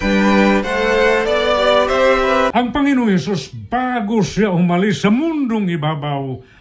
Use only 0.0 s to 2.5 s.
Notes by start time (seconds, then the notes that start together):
0.00 G3 D4 B4 G5
0.62 A3 A4 C5 F#5
1.25 B3 D5
1.56 G4
1.87 C4 C5 E5
2.22 B4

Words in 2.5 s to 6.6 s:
Ang Panginoon Yesus, bago siya umalis sa mundong ibabaw,